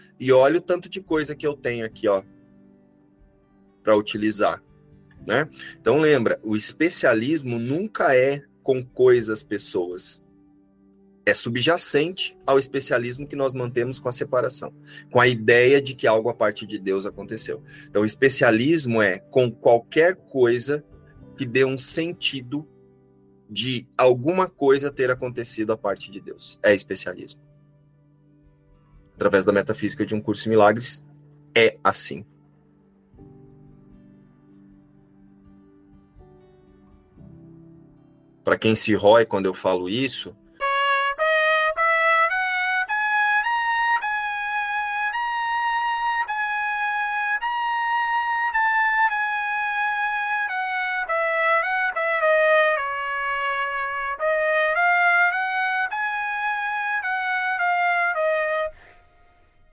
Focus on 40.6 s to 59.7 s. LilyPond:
\new Staff \with { instrumentName = "trumpet" } { \time 4/4 \tempo 4 = 106 cis''4 dis''4 e''4 fis''4 | gis''4 ais''4 gis''2 | ais''2 gis''2 | ais''2 a''4 gis''4~ |
gis''4. fis''4 e''4 fis''8 | e''8 dis''4 cis''2~ cis''8 | dis''4 f''4 fis''4 gis''4~ | gis''4 fis''4 f''4 dis''4 | }